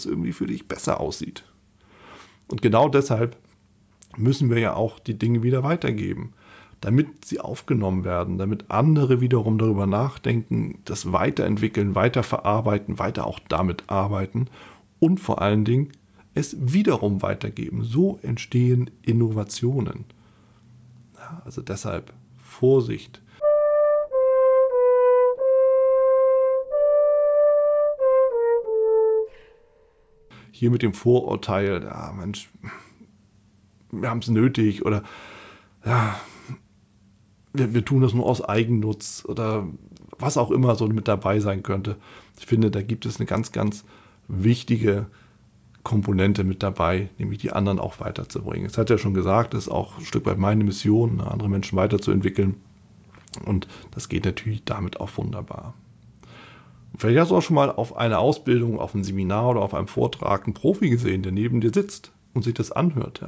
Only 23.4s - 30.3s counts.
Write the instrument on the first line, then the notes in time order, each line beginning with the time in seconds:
horn
23.40 D5
24.11 C5
24.70 B4
25.37 C5
26.70 D5
27.98 C5
28.31 A#4
28.64 A4